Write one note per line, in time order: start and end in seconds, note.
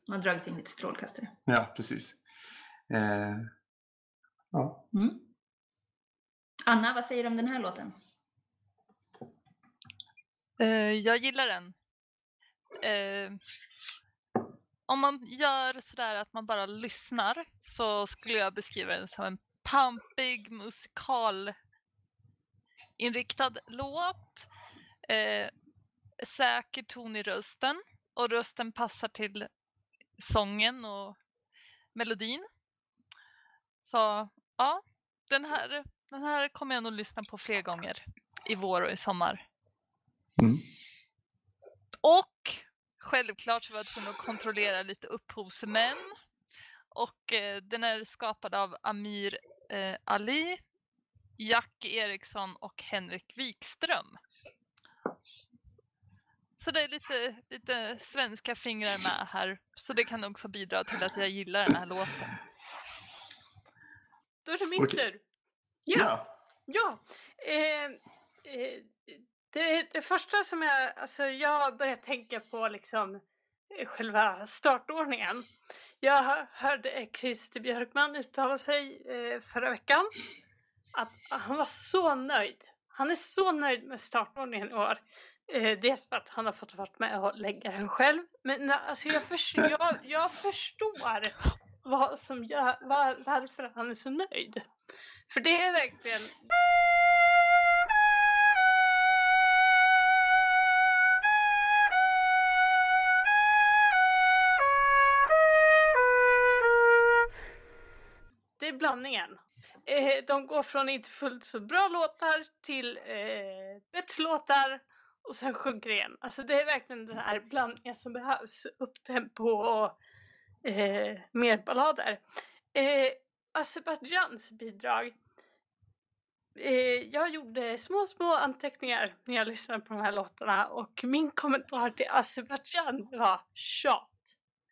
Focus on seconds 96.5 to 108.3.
96.50 97.85 F5
97.88 98.55 G#5
98.55 101.22 F#5
101.22 101.89 G#5
101.91 103.24 F#5
103.24 103.92 G#5
103.92 104.58 F#5
104.58 105.26 C#5
105.29 105.94 D#5
105.94 106.61 B4
106.61 107.28 A#4